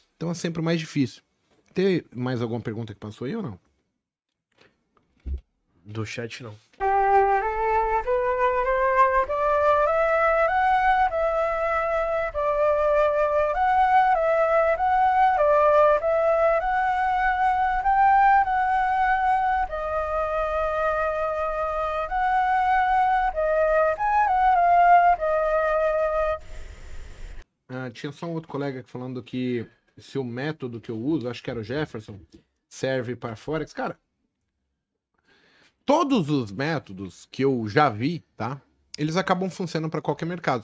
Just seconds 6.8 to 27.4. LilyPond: \new Staff \with { instrumentName = "flute" } { \time 4/4 \tempo 4 = 98 g'4 a'4 b'4 c''4 | d''4 e''4 fis''4 e''4~ | e''4 d''2 fis''4 | e''4 fis''4 d''4 e''4 |
fis''2 g''4 fis''4~ | fis''4 dis''2.~ | dis''4 fis''2 dis''4 | gis''8 fis''8 f''4 dis''2 | }